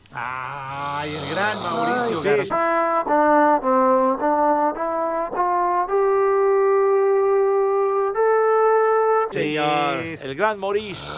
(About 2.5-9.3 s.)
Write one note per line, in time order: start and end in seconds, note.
2.50 3.05 E4
3.08 3.61 D4
3.61 4.18 C4
4.20 4.74 D4
4.74 5.31 E4
5.35 5.88 F4
5.88 8.14 G4
8.14 9.27 A4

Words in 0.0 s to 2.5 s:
Ay, el gran Mauricio Garcés.